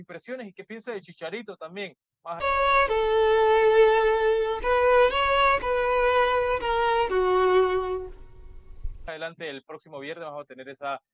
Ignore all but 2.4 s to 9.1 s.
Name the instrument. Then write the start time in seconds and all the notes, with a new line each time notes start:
violin
2.40 C#5
2.88 A4
4.62 B4
5.10 C#5
5.61 B4
6.60 A#4
7.09 F#4